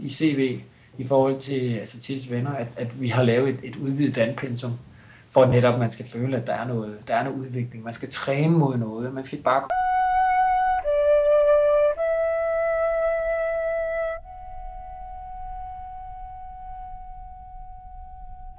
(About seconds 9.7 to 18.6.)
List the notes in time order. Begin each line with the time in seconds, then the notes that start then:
9.70 F#5
10.83 D5
11.95 E5
14.17 F#5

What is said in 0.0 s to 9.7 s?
i CV i forhold til altså til venner, at, at vi har lavet et, et udvidet danpensum, for at netop man skal føle, at der er, noget, der er noget udvikling. Man skal træne mod noget. Man skal ikke bare